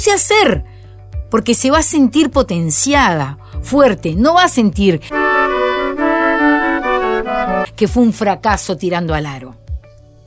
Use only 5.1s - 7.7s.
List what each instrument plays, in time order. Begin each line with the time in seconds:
5.10 bassoon D4, clarinet F#4, oboe A4, flute D5
5.31 bassoon C#4
5.49 bassoon B3, oboe B4
5.76 bassoon C#4
5.95 bassoon D4, clarinet E4, oboe A4, flute E5
6.18 bassoon C#4
6.37 bassoon D4, clarinet D4, flute F#5
6.59 bassoon C#4, clarinet E4
6.81 bassoon B3, clarinet F#4, oboe D5
7.00 bassoon A3, oboe C#5
7.22 bassoon G#3, clarinet B3, oboe B4, flute E5
7.45 bassoon F#3, oboe A4, flute D5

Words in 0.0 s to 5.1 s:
sé hacer, porque se va a sentir potenciada fuerte, no va a sentir